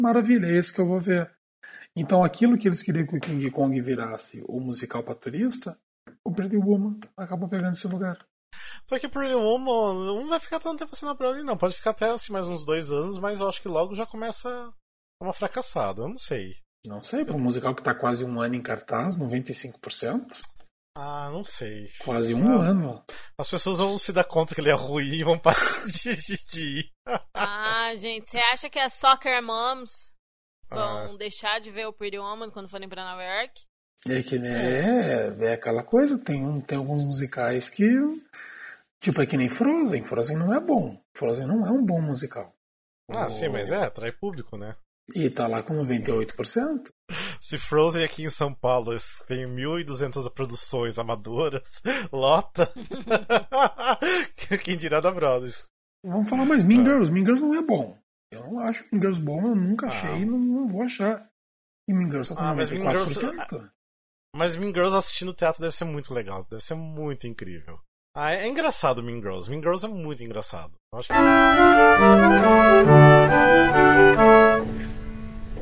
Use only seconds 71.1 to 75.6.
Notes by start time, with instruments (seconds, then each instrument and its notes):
71.10 double bass C#4, saxophone E4, oboe E5, clarinet A5
71.24 clarinet G5
71.52 double bass D4, saxophone F4, clarinet F5
71.74 saxophone A4, oboe D5
71.96 double bass G3, saxophone A#4, clarinet E5
72.17 saxophone E4, oboe C#5, clarinet F5
72.29 oboe B4, clarinet G5
72.40 double bass A3, saxophone A4, oboe C#5, clarinet E5
72.66 saxophone G4
72.84 double bass D3, saxophone F#4, oboe A4, clarinet D5
73.27 double bass B3, saxophone D4, oboe B4, clarinet G5
73.49 saxophone E4
73.70 double bass D4, saxophone F#4, oboe A4, clarinet F#5
73.93 saxophone G4, oboe B4
74.14 double bass A3, saxophone A4, oboe C#5, clarinet E5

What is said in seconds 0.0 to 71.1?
maravilha, é esse que eu vou ver. Então aquilo que eles queriam que o King Kong virasse o musical para turista, o Pretty Woman acabou pegando esse lugar. Só que Pretty Woman não vai ficar tanto tempo assim na Broadway, não. Pode ficar até assim mais uns dois anos, mas eu acho que logo já começa uma fracassada. Eu não sei. Não sei, para um musical que está quase um ano em cartaz, 95%? Ah, não sei. Quase um ah, ano. As pessoas vão se dar conta que ele é ruim e vão parar de, de ir. Ah, gente, você acha que as soccer moms vão ah. deixar de ver o Pretty Woman quando forem para Nova York? É que né, é, é aquela coisa, tem, tem alguns musicais que. Tipo, é que nem Frozen. Frozen não é bom. Frozen não é um bom musical. Ah, o... sim, mas é, atrai público, né? E tá lá com 98%. Se Frozen aqui em São Paulo tem 1.200 produções amadoras, lota. Quem dirá da Brothers? Vamos falar mais Mean Girls. Mean Girls não é bom. Eu não acho Mean Girls bom, eu nunca ah. achei e não, não, vou achar. E Mean Girls tá com ah, 94%. Mas Mean Girls, mas Mean Girls assistindo teatro deve ser muito legal, deve ser muito incrível. Ah, é engraçado Mean Girls. Mean Girls é muito engraçado. Acho